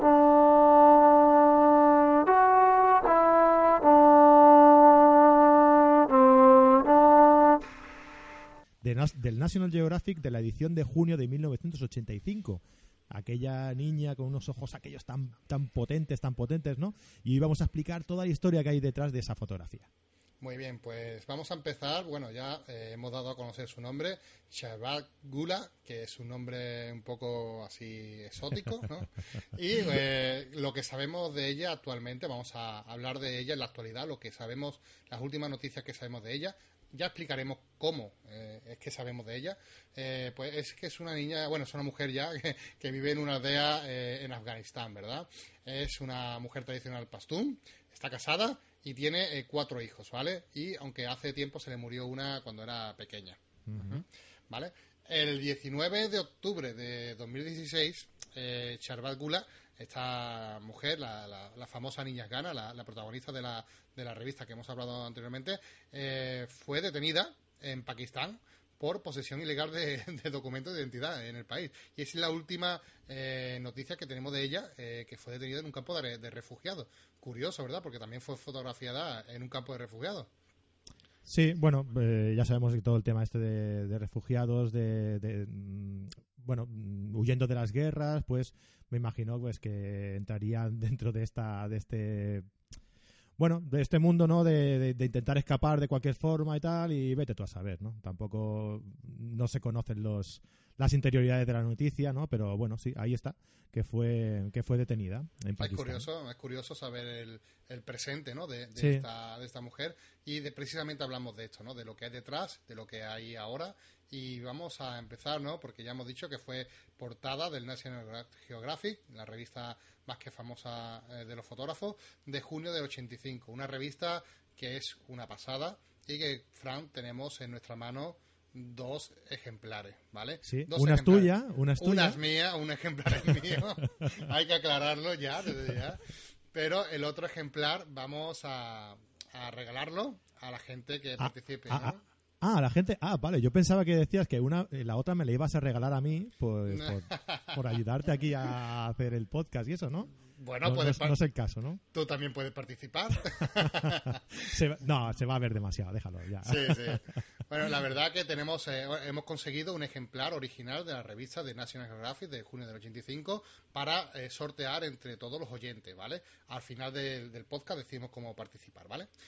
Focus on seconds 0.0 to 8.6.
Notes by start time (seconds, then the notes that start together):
0.00 D4
2.26 F#4
3.06 E4
3.81 D4
6.08 C4
6.84 D4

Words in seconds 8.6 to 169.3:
de del National Geographic de la edición de junio de 1985. Aquella niña con unos ojos aquellos tan, tan potentes, tan potentes, ¿no? Y vamos a explicar toda la historia que hay detrás de esa fotografía. Muy bien, pues vamos a empezar. Bueno, ya eh, hemos dado a conocer su nombre, Sharbat Gula, que es un nombre un poco así exótico, ¿no? Y eh, lo que sabemos de ella actualmente, vamos a hablar de ella en la actualidad, lo que sabemos, las últimas noticias que sabemos de ella. Ya explicaremos cómo eh, es que sabemos de ella. Eh, pues es que es una niña, bueno, es una mujer ya que, que vive en una aldea en Afganistán, ¿verdad? Es una mujer tradicional pastún, está casada y tiene eh, cuatro hijos, ¿vale? Y aunque hace tiempo se le murió una cuando era pequeña, ¿vale? El 19 de octubre de 2016, eh, Charbat Gula, esta mujer, la, la- la famosa niña Gana, la, la protagonista de la, de la revista que hemos hablado anteriormente, eh, fue detenida en Pakistán por posesión ilegal de, documentos de identidad en el país. Y es la última eh, noticia que tenemos de ella, eh, que fue detenida en un campo de, de refugiados. Curioso, ¿verdad? Porque también fue fotografiada en un campo de refugiados. Sí, bueno, eh, ya sabemos que todo el tema este de, de refugiados, de, de, mm, bueno, mm, huyendo de las guerras, pues me imagino pues que entrarían dentro de esta, de este, bueno, de este mundo, ¿no? De, de- de intentar escapar de cualquier forma y tal, y vete tú a saber, ¿no? Tampoco no se conocen los las interioridades de la noticia, ¿no? Pero bueno, sí, ahí está, que fue que fue detenida en Es curioso, es curioso saber el, el presente ¿no? de, de Sí. esta, de esta mujer y de, precisamente hablamos de esto, ¿no? de lo que hay detrás, de lo que hay ahora y vamos a empezar, ¿no? porque ya hemos dicho que fue portada del National Geographic, la revista más que famosa eh, de los fotógrafos, de junio del 85, una revista que es una pasada y que, Fran, tenemos en nuestra mano dos ejemplares, ¿vale? Sí, Dos una es tuya, una es tuya. Una es mía, un ejemplar es mío. Hay que aclararlo ya, desde ya. Pero el otro ejemplar vamos a, a regalarlo a la gente que Ah, participe. ah, ¿no? ah, ah, la gente. Ah, vale. Yo pensaba que decías que una, eh, la otra me la ibas a regalar a mí pues, por, por ayudarte aquí a hacer el podcast y eso, ¿no? Bueno, no, puedes no es- no es el caso, ¿no? Tú también puedes participar. Se no, se va a ver demasiado. Déjalo ya. Sí, sí. Bueno, la verdad que tenemos, eh, hemos conseguido un ejemplar original de la revista de National Geographic de junio del 85 para eh, sortear entre todos los oyentes, ¿vale? Al final del, del podcast decimos cómo participar, ¿vale?